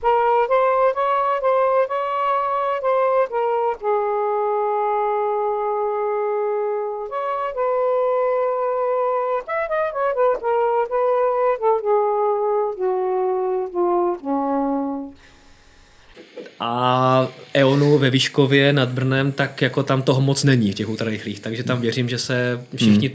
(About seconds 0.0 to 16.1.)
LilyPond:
\new Staff \with { instrumentName = "saxophone" } { \time 4/4 \tempo 4 = 127 ais'4 c''4 cis''4 c''4 | cis''2 c''4 ais'4 | gis'1~ | gis'2. cis''4 |
b'1 | e''8 dis''8 cis''8 b'8 ais'4 b'4~ | b'8 a'8 gis'2 fis'4~ | fis'4 f'4 cis'2 | }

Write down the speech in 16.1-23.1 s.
a Eonu ve Výškově nad Brnem, tak jako tam toho moc není v těch ultrarychlých, takže tam věřím, že se všichni hmm.